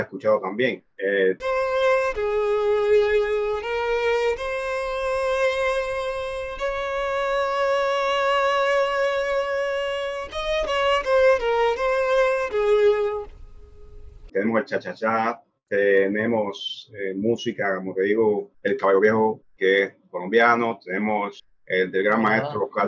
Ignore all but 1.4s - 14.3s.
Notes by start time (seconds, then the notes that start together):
1.40 C5
2.14 G#4
3.62 A#4
4.36 C5
6.58 C#5
10.32 D#5
10.66 C#5
11.04 C5
11.39 A#4
11.76 C5
12.50 G#4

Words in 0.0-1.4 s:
escuchado también. Eh,